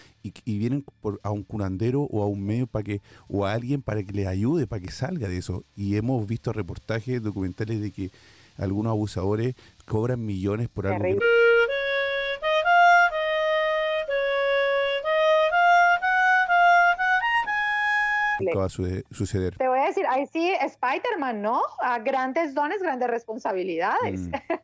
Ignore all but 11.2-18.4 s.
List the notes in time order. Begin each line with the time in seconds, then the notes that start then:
11.20 A#4
11.67 C#5
12.41 D#5
12.64 F5
13.10 D#5
14.07 C#5
15.03 D#5
15.50 F5
16.00 F#5
16.47 F5
16.97 F#5
17.20 A#5
17.45 G#5